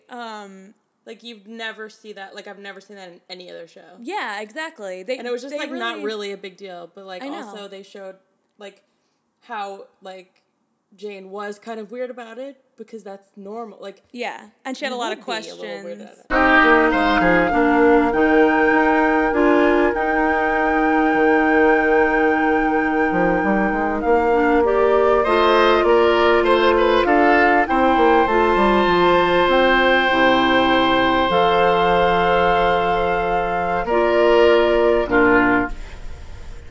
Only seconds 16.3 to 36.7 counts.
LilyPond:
<<
  \new Staff \with { instrumentName = "flute" } { \time 4/4 \tempo 4 = 99 dis''4 f''2 g''4~ | g''4 gis''4 g''2~ | g''1~ | g''8. f''4 d''4 dis''4 d''16~ |
d''8. c''4 f''4 g''4 a''16~ | a''4.~ a''16 g''2~ g''16~ | g''8. f''2.~ f''16~ | f''4 d''2 ais'4 | }
  \new Staff \with { instrumentName = "oboe" } { \time 4/4 g'4 c''8 gis'8 ais'2~ | ais'1~ | ais'1~ | ais'2~ ais'8. c''4 ais'16~ |
ais'8. c''8 b'8 a'4 c''4~ c''16~ | c''1~ | c''1~ | c''4 ais'2 f'4 | }
  \new Staff \with { instrumentName = "clarinet" } { \time 4/4 dis'2 d'4 dis'4~ | dis'4 f'4 dis'2~ | dis'1~ | dis'4~ dis'16 d'8 g'4 f'4~ f'16~ |
f'2~ f'8. e'4 f'16~ | f'2~ f'8. e'4~ e'16~ | e'8. a'2.~ a'16~ | a'4 f'2 d'4 | }
  \new Staff \with { instrumentName = "bassoon" } { \time 4/4 c'8 ais8 gis8 f8 ais4 dis4 | dis'4 d'4 dis'2 | dis2.~ dis16 f8 g16~ | g16 gis8 ais2 a4 ais16~ |
ais8. a4 d'4 c'8 ais8 a16~ | a16 g8 f4 c'4 c4~ c16~ | c8. f2.~ f16~ | f4 ais2 ais,4 | }
>>